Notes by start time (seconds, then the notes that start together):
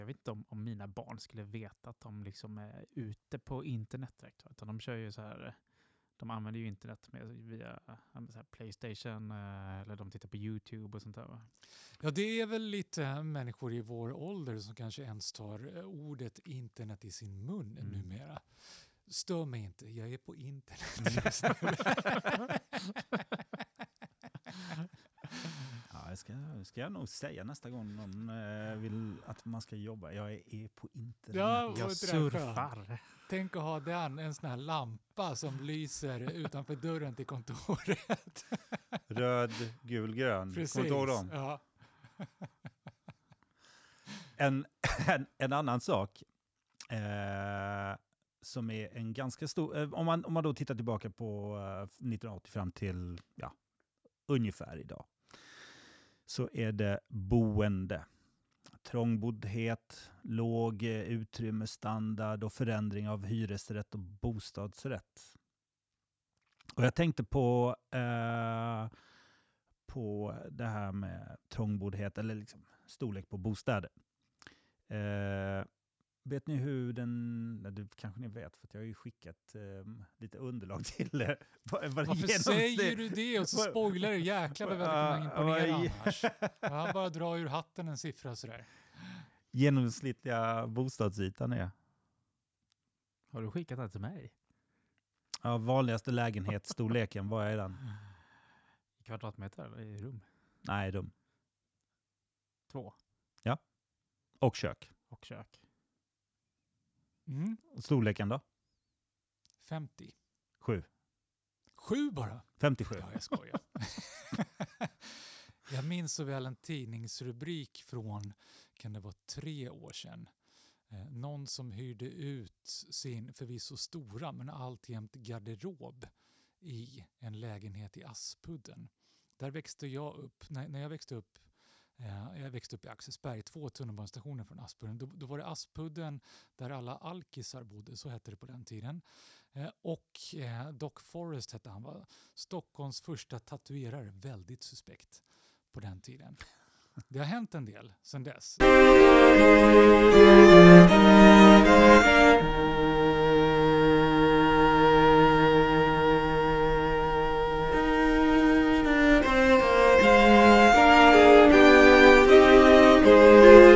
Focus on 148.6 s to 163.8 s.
148.60 C4 D#4 G4 C5
148.96 A#3
149.35 G#3 G#4
150.11 G3 F4 D5
150.50 F3
150.88 G3 D#4 A#4 D#5
151.63 G#3 C5 F5
152.01 A#3 D4 A#4
152.37 D#3 D#4 G5
157.72 D#4
158.85 D4
159.21 C4 C5
159.60 A#3
160.01 G#3 F5
160.72 A#3 D4 A#4
161.12 G#4
161.51 B3 G4 G5
162.25 C4 D#4 D#5
163.03 G#3 G#4 C5
163.41 F4